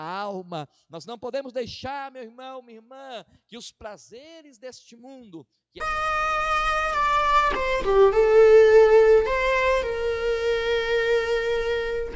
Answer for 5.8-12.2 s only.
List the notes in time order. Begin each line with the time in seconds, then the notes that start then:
5.80 D#5
6.94 D5
7.55 C5
7.84 G4
8.12 A4
9.26 C5
9.82 A#4